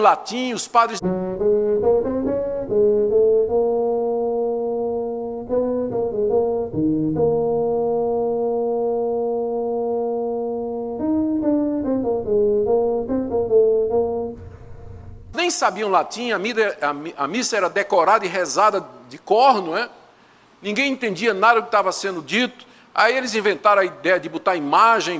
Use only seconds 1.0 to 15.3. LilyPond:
\new Staff \with { instrumentName = "tuba" } { \time 4/4 \tempo 4 = 144 fis4 gis4 ais8 c'8 cis'4 | gis4 a4 ais2~ | ais2~ ais8. b4 ais16~ | ais16 gis8 ais4 dis4 ais4~ ais16~ |
ais1~ | ais1 | dis'4 d'4 c'8 ais8 gis4 | ais4 c'8 ais8 a4 ais4 | }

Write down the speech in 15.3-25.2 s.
nem sabiam latim, a missa era decorada e rezada de corno, não é? Ninguém entendia nada do que estava sendo dito. Aí eles inventaram a ideia de botar imagem